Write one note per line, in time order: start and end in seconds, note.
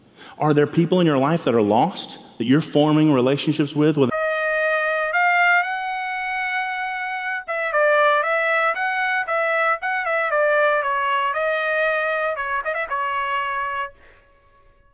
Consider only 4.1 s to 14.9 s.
4.10 5.12 D#5
5.12 5.62 F5
5.62 7.43 F#5
7.47 7.72 E5
7.72 8.23 D5
8.23 8.74 E5
8.74 9.26 F#5
9.27 9.78 E5
9.81 10.05 F#5
10.05 10.31 E5
10.31 10.82 D5
10.82 11.33 C#5
11.33 12.36 D#5
12.36 12.62 C#5
12.64 12.74 D#5
12.74 12.87 E5
12.89 13.93 C#5